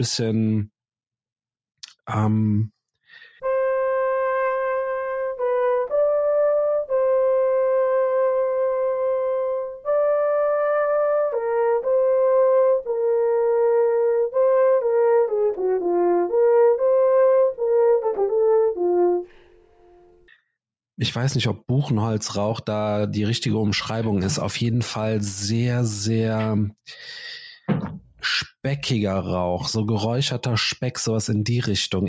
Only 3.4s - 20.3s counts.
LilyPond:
\new Staff \with { instrumentName = "horn" } { \time 4/4 \tempo 4 = 121 c''1 | b'4 d''2 c''4~ | c''1~ | c''4 d''2. |
ais'4 c''2 ais'4~ | ais'2 c''4 ais'4 | gis'8 fis'8 f'4 ais'4 c''4~ | c''8 ais'4 a'16 g'16 a'4 f'4 | }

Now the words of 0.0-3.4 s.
bisschen ähm,